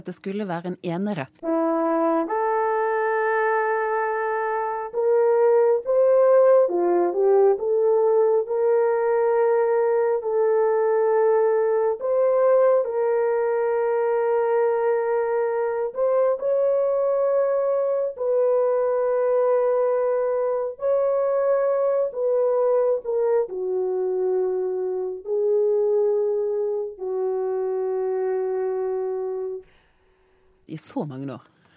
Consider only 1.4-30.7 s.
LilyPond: \new Staff \with { instrumentName = "horn" } { \time 4/4 \tempo 4 = 68 e'4 a'2. | ais'4 c''4 f'8 g'8 a'4 | ais'2 a'2 | c''4 ais'2.~ |
ais'8 c''8 cis''2 b'4~ | b'2 cis''4. b'8~ | b'8 ais'8 fis'2 gis'4~ | gis'4 fis'2. | }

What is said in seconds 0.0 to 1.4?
at det skulle være en enerett